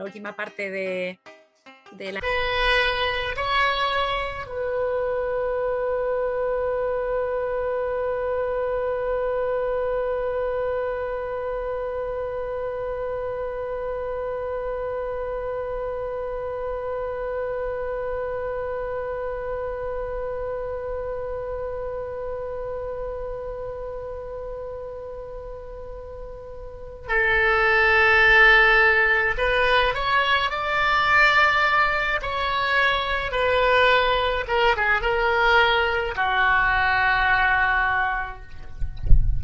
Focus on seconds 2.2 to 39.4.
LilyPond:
\new Staff \with { instrumentName = "oboe" } { \time 4/4 \tempo 4 = 53 b'4 cis''4 b'2~ | b'1~ | b'1~ | b'1~ |
b'1~ | b'2 a'2 | b'8 cis''8 d''4. cis''4 b'8~ | b'8 ais'16 gis'16 ais'4 fis'2 | }